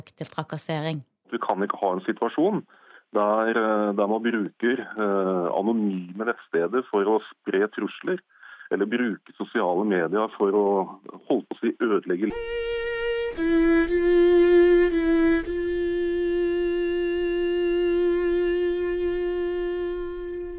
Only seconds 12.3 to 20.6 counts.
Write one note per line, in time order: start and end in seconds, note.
12.30 13.33 A#4
13.36 13.88 E4
13.88 14.91 F4
14.91 15.43 E4
15.46 20.58 F4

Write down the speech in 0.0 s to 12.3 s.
brukt til trakassering. Du kan ikke ha en situasjon der, eh, der man bruker eh, anonyme nettsteder for å spre trusler, eller bruke sosiale medier for å holde på å si ødelegge